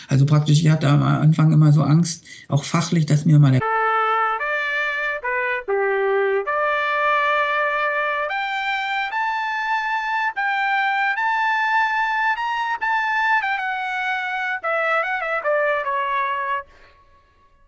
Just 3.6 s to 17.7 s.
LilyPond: \new Staff \with { instrumentName = "trumpet" } { \time 4/4 \tempo 4 = 147 a'2 d''2 | b'4 g'2 d''4~ | d''2.~ d''8 g''8~ | g''4. a''2~ a''8~ |
a''8 g''2 a''4.~ | a''4. ais''4 a''4. | g''8 fis''2~ fis''8 e''4 | fis''8 e''8 d''4 cis''2 | }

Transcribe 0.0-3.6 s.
Also praktisch, ich hatte am Anfang immer so Angst, auch fachlich, dass mir mal der